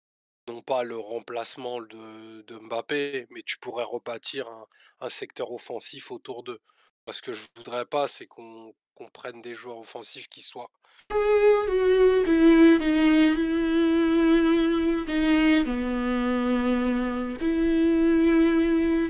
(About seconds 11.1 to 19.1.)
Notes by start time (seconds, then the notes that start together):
11.10 G#4
11.67 F#4
12.26 E4
12.80 D#4
13.35 E4
15.07 D#4
15.65 B3
17.40 E4